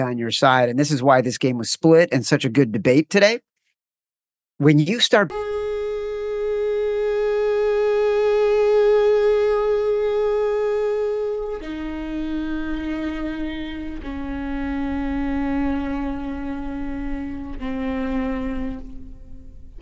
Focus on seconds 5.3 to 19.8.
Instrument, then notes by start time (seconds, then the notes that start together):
viola
5.30 G#4
11.61 D#4
14.02 C#4
17.59 C4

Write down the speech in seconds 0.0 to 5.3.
on your side. And this is why this game was split and such a good debate today. When you start